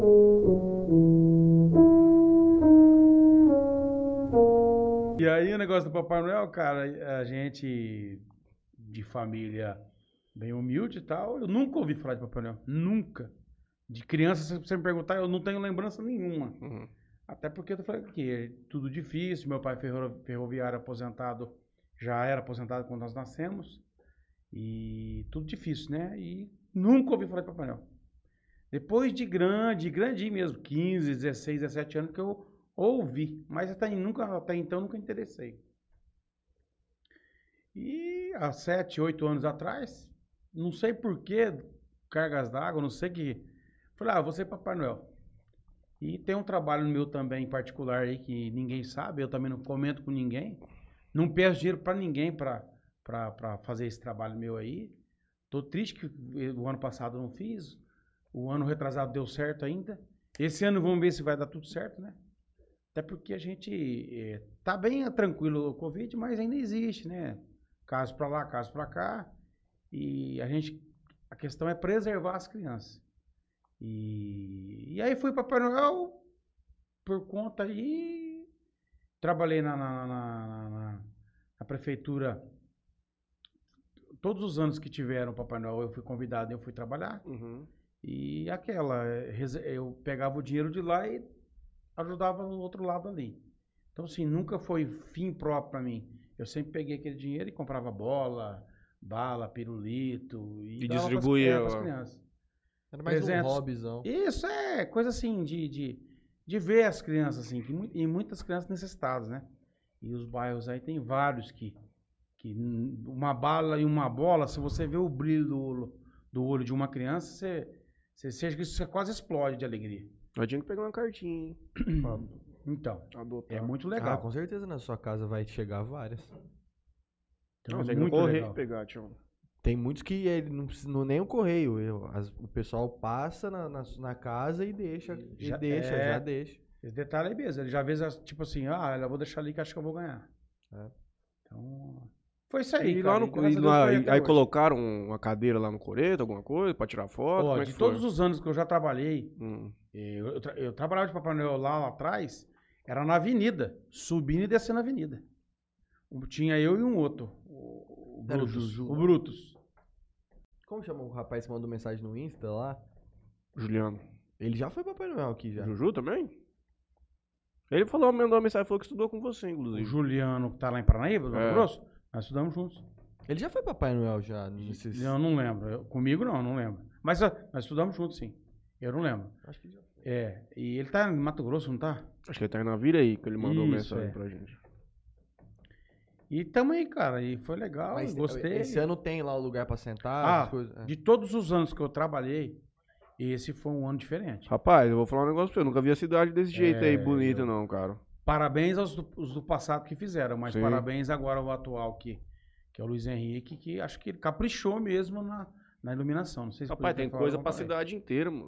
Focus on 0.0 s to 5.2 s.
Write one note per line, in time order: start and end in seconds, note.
0.00 0.43 G#3
0.45 0.87 F#3
0.87 1.73 E3
1.74 2.60 E4
2.60 3.46 D#4
3.46 4.32 C#4
4.32 5.18 A#3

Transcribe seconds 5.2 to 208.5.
E aí o negócio do Papai Noel, cara, a gente de família bem humilde e tal, eu nunca ouvi falar de Papai Noel. Nunca. De criança, se você me perguntar, eu não tenho lembrança nenhuma. Uhum. Até porque eu falei que é tudo difícil. Meu pai ferro- ferroviário aposentado, já era aposentado quando nós nascemos. E tudo difícil, né? E nunca ouvi falar de Papai Noel. Depois de grande, grande mesmo, 15, 16, 17 anos que eu ouvi, mas até, nunca, até então nunca interessei. E há 7, 8 anos atrás, não sei porquê, cargas d'água, não sei que. Falei, ah, você Papai Noel. E tem um trabalho meu também em particular aí que ninguém sabe, eu também não comento com ninguém. Não peço dinheiro pra ninguém pra fazer esse trabalho meu aí. Tô triste que o ano passado não fiz. O ano retrasado deu certo ainda. Esse ano vamos ver se vai dar tudo certo, né? Até porque a gente eh, tá bem tranquilo o Covid, mas ainda existe, né? Caso pra lá, caso pra cá. E a gente. A questão é preservar as crianças. E, e aí fui para Papai Noel por conta aí. Trabalhei na, na, na- na- na- na prefeitura. Todos os anos que tiveram Papai Noel, eu fui convidado e eu fui trabalhar. Uhum. E aquela, eu pegava o dinheiro de lá e ajudava no outro lado ali. Então, assim, nunca foi fim próprio para mim. Eu sempre peguei aquele dinheiro e comprava bola, bala, pirulito e, E distribuía pras lá. crianças. Era mais 300. um hobbyzão. Isso é coisa assim de, de, de ver as crianças, assim, que, e muitas crianças necessitadas, né? E os bairros aí tem vários que, que uma bala e uma bola, se você vê o brilho do, olho- do olho de uma criança, você, você, você, você quase explode de alegria. Nós tinha que pegar uma cartinha, hein? Então, adotar. é muito Ah, legal. com certeza na sua casa vai chegar várias. Então, Não, é tem que muito correr legal. pegar, tio. Tem muitos que ele não precisa não, nem o correio. eu- as- o pessoal passa na, na, na casa e deixa. E Já- deixa, é. já deixa. Esse detalhe é mesmo. Ele já vê, tipo assim, ah, eu vou deixar ali que acho que eu vou ganhar. É. Então, foi isso aí, E cara. lá no, E graças e a Deus lá- foi até aí hoje. colocaram uma cadeira lá no coreto, alguma coisa, pra tirar foto? Ó, Como é de que todos foi? os anos que eu já trabalhei, Hum. Eu, eu, tra- eu trabalhava de Papai Noel lá, lá atrás, era na avenida, subindo e descendo a avenida. Um- Tinha eu e um outro, o, o o Brutus. Juju, o né? Brutus. Como chama o rapaz que mandou mensagem no Insta lá? Juliano. Ele já foi Papai Noel aqui já. Juju também? Ele falou, mandou uma mensagem, falou que estudou com você, O inclusive. Juliano, que tá lá em Paranaíba, no Mato É. Grosso, nós estudamos juntos. Ele já foi Papai Noel já nesses. Eu não lembro. Eu- comigo não, não lembro. Mas ah, nós estudamos juntos, sim. Eu não lembro. Acho que já. É, e ele tá em Mato Grosso, não tá? Acho que ele tá na vira aí, que ele mandou Isso, mensagem é. pra gente. E tamo aí, cara, e foi legal, Mas gostei. Esse ano tem lá o lugar pra sentar, Ah, as coisas. é. De todos os anos que eu trabalhei, esse foi um ano diferente. Rapaz, eu vou falar um negócio pra você, eu nunca vi a cidade desse jeito É, aí, bonita eu- não, cara. Parabéns aos do, os do passado que fizeram, mas Sim. parabéns agora ao atual, que, que é o Luiz Henrique, que acho que ele caprichou mesmo na, na iluminação. Não sei se Rapaz, podia tem coisa pra cidade inteira, mano.